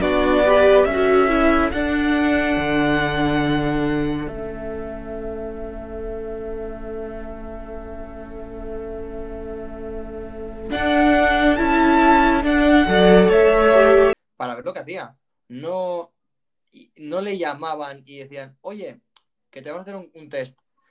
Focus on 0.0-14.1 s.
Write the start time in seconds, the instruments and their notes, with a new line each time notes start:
0.00 cello B3, viola D4, violin F#4 D5
0.45 viola G4, violin B4
0.84 cello C#4, violin A4 E5
0.92 viola F#4
1.28 viola E4
1.71 cello D4, viola D4, violin F#5
2.56 cello D3
4.27 cello A3, viola C#4, violin E5
10.70 viola D4, cello D4, violin F#5
11.55 cello C#4, viola E4, violin A5
12.43 viola D4, cello D4, violin F#5
12.87 cello F#3, viola A4, violin D5
13.28 cello A3, violin C#5 E5
13.74 viola G4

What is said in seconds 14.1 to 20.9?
para ver lo que hacía. no, no le llamaban y decían, oye, que te vamos a hacer un, test.